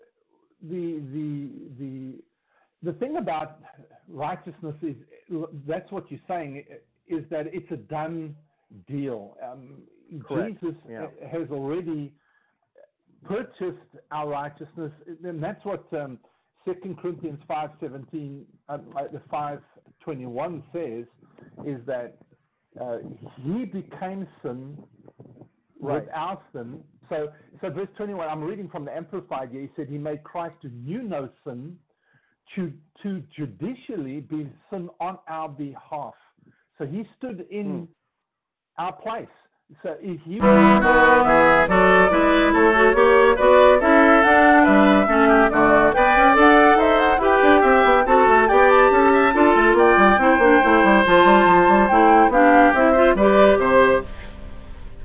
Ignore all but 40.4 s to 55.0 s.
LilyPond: <<
  \new Staff \with { instrumentName = "flute" } { \time 4/4 \tempo 4 = 141 e'4 b'4 e''4 d''4~ | d''4 cis''2 d''4 | e''4 fis''4 e''2 | d''4 g''4 fis''4 e''8 fis''8 |
g''2 a''4 g''8 a''8~ | a''2 g''2~ | g''4 a''2 g''4 | f''4 e''4 d''4 c''4 | }
  \new Staff \with { instrumentName = "oboe" } { \time 4/4 b4 fis'4 gis'4 a'4 | b'4 a'4 cis''4 b'4 | a'2 b'4 a'8 g'8 | fis'4 d''2 c''4 |
b'4 e''4 a'4 d''4 | a'8 e''8 a'4 d''4 c''4~ | c''1 | g'4. c''8 b'4 c''4 | }
  \new Staff \with { instrumentName = "clarinet" } { \time 4/4 g4 b2 fis'4 | e'4. fis'8 g'4 fis'4 | e'4 d'2 cis'4 | a4 b'4 a'2 |
g'2 fis'4 g'4~ | g'4 f'2 e'8 d'8 | e'4 f'2 e'4 | d'4 e'8 f'8 g'2 | }
  \new Staff \with { instrumentName = "bassoon" } { \time 4/4 e4 dis4 e4 fis4 | gis4 a4 ais4 b4 | cis'4 d'4 g4 a4 | d4 b8 cis'8 d'4 dis'4 |
e'8 d'8 c'8 b8 c'8 a8 b4 | cis'4 d'8 a8 ais8 g8 c'8 ais8 | a8 g8 f8 g8 f8 g8 a4 | b4 c'4 g4 c4 | }
>>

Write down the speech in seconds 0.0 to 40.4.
the the the the thing about righteousness is that's what you're saying is that it's a done deal. Um, Correct, Jesus yeah. has already purchased our righteousness, and that's what um, 2 Corinthians 5:17, um, uh, the 5:21 says, is that uh, He became sin Right. without sin. So, so verse 21, I'm reading from the Amplified here. He said, He made Christ who knew no sin to, to judicially be sin on our behalf. So he stood in our place. So he he.